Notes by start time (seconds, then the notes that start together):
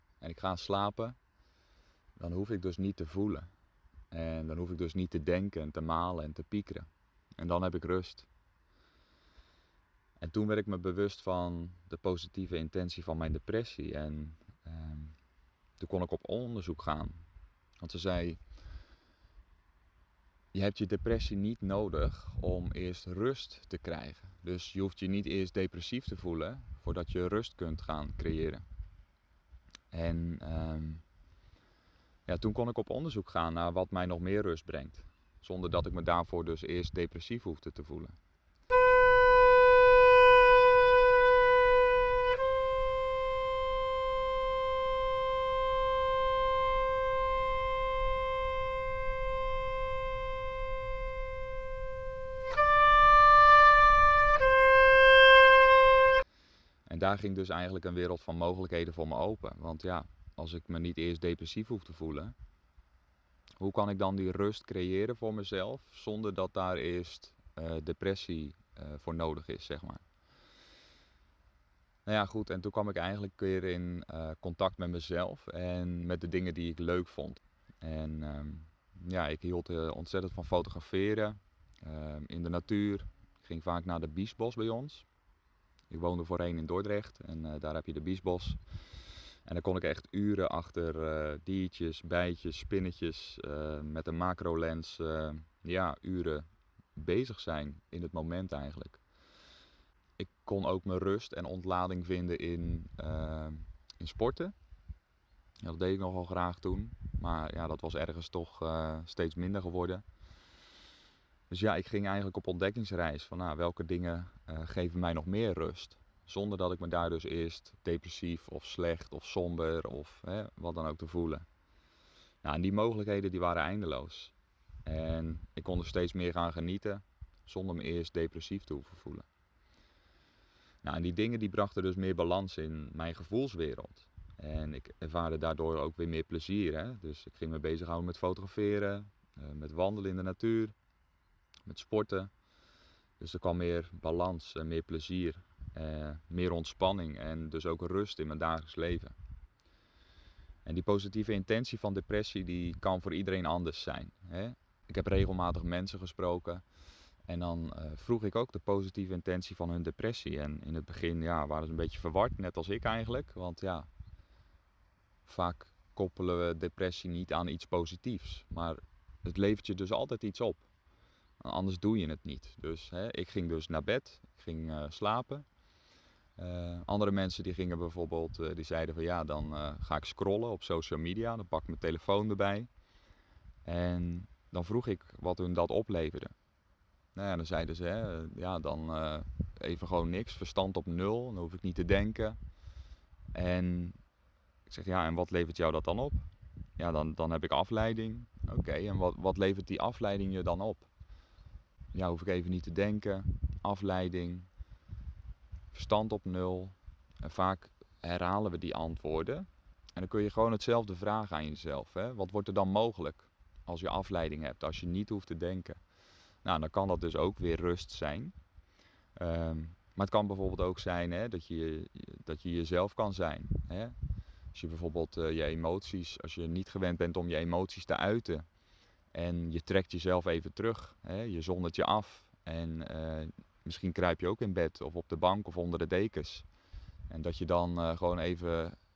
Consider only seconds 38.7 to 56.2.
38.70 B4
42.37 C5
52.56 D5
54.40 C5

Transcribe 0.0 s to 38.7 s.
en ik ga slapen, dan hoef ik dus niet te voelen. En dan hoef ik dus niet te denken en te malen en te piekeren. En dan heb ik rust. En toen werd ik me bewust van de positieve intentie van mijn depressie. En ehm, toen kon ik op onderzoek gaan. Want ze zei: Je hebt je depressie niet nodig om eerst rust te krijgen. Dus je hoeft je niet eerst depressief te voelen voordat je rust kunt gaan creëren. En ehm, ja, toen kon ik op onderzoek gaan naar wat mij nog meer rust brengt. Zonder dat ik me daarvoor dus eerst depressief hoefde te voelen.